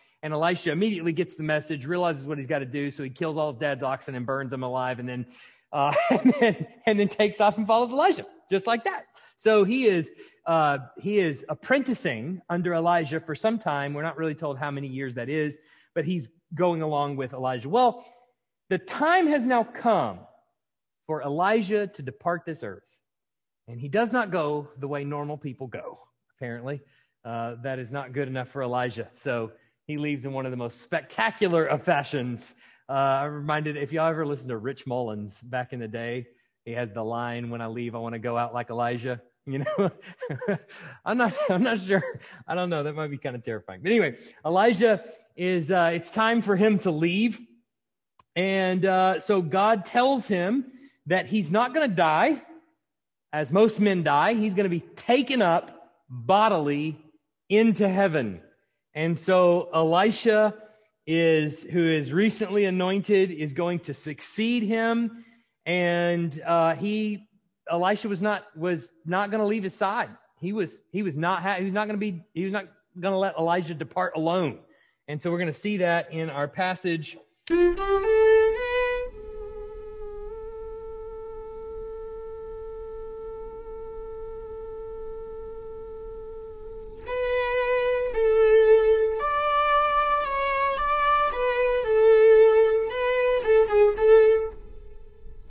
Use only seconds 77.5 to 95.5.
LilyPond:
\new Staff \with { instrumentName = "viola" } { \time 4/4 \tempo 4 = 113 f'8 g'8 a'4 b'4 a'4~ | a'1~ | a'1~ | a'1~ |
a'2 b'2 | a'2 d''2 | cis''4 d''4 b'4 a'4~ | a'4 b'4 a'8 gis'8 a'4 | }